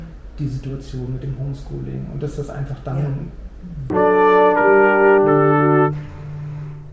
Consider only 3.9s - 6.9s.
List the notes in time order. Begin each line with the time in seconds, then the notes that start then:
3.90 F#3 D4 A4 D5
4.55 G3 G4 A#4
5.22 D3 A4
5.59 F#4